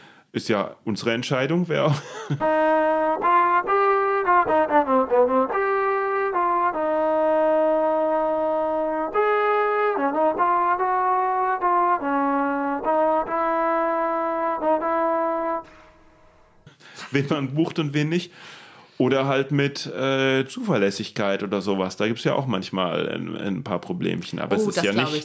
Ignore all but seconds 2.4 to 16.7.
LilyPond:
\new Staff \with { instrumentName = "trombone" } { \time 4/4 \tempo 4 = 145 dis'2 f'4 g'4~ | g'8 f'8 dis'8 d'8 c'8 b8 c'8 g'8~ | g'4. f'4 dis'4.~ | dis'1~ |
dis'16 gis'2 cis'8 dis'8 f'8.~ | f'16 fis'2 f'4 cis'8.~ | cis'4~ cis'16 dis'4 e'4.~ e'16~ | e'4. dis'8 e'2 | }